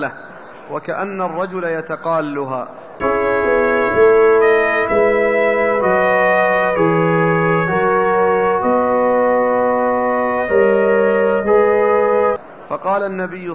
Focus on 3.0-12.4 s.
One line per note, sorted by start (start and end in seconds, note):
3.00 3.44 C#4
3.00 5.79 E4
3.00 3.94 G#4
3.00 4.40 C#5
3.44 3.91 B3
3.93 4.87 A3
3.93 4.89 A4
4.40 4.87 D#5
4.88 5.82 G#3
4.88 7.69 B4
4.88 5.81 E5
5.80 6.76 F#3
5.80 6.73 F#4
5.80 6.75 D#5
6.75 7.69 E3
6.75 7.66 G#4
6.75 8.61 C#5
7.66 8.62 F#3
7.66 10.47 F#4
7.66 8.62 A#4
8.61 10.49 B3
8.61 10.48 B4
8.61 12.36 D#5
10.48 11.42 G3
10.48 11.42 A#4
10.48 11.42 C#5
11.43 12.36 G#3
11.43 12.36 G#4
11.43 12.36 B4